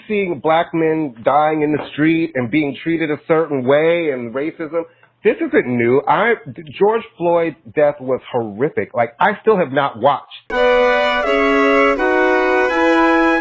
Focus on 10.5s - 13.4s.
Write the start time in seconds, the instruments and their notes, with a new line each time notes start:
10.50 bassoon B3, clarinet B4, violin D5, trumpet F#5
11.22 bassoon C#4, clarinet G#4, violin C#5, trumpet E5
11.96 bassoon D#4, clarinet F#4, violin B4, trumpet F#5
12.69 bassoon E4, clarinet E4, trumpet G#5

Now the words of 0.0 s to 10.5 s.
seeing black men dying in the street and being treated a certain way and racism, this isn't new. I George Floyd's death was horrific. Like I still have not watched